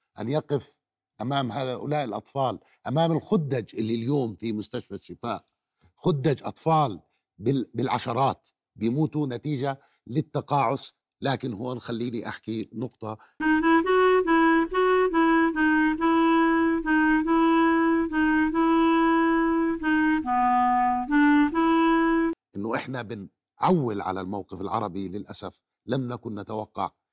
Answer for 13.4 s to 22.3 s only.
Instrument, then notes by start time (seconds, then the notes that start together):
clarinet
13.40 D#4
13.61 E4
13.83 F#4
14.23 E4
14.71 F#4
15.10 E4
15.52 D#4
15.97 E4
16.82 D#4
17.23 E4
18.08 D#4
18.51 E4
19.79 D#4
20.22 B3
21.07 D4
21.51 E4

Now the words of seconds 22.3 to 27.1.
إنه إحنا بنعول على الموقف العربي للأسف. لم نكن نتوقع